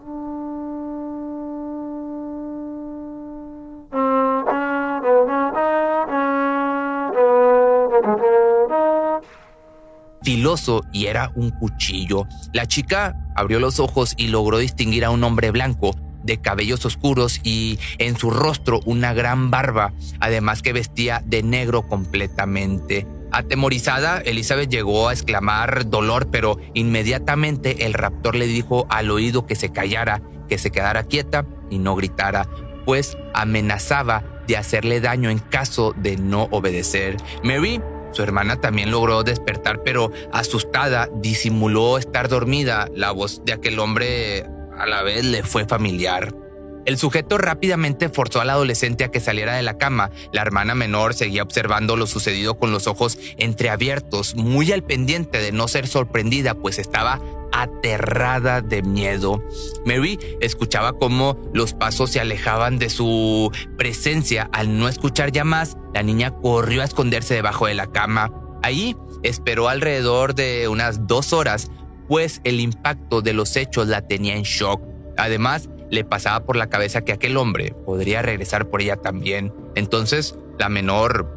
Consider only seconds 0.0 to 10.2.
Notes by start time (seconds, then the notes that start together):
0.00 D4
3.92 C4
4.50 C#4
5.02 B3
5.26 C#4
5.54 D#4
6.07 C#4
7.13 B3
7.89 A#3
8.04 G#3
8.18 A#3
8.69 D#4